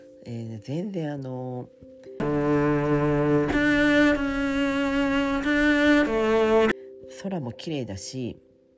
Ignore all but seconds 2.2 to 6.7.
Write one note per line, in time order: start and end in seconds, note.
2.20 3.48 D3
3.52 4.15 D4
4.15 5.43 C#4
5.44 6.05 D4
6.05 6.69 A3